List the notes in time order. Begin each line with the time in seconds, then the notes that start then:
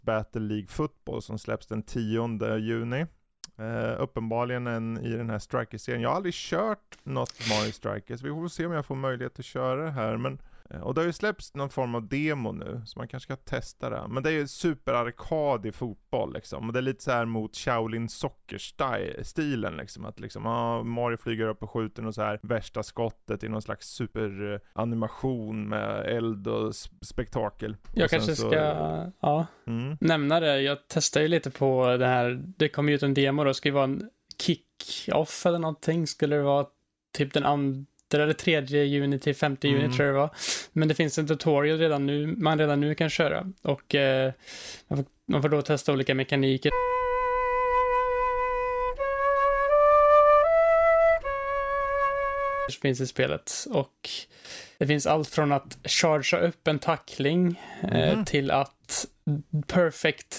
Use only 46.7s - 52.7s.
46.70 B4
48.97 C#5
49.68 D5
50.43 E5
51.23 C#5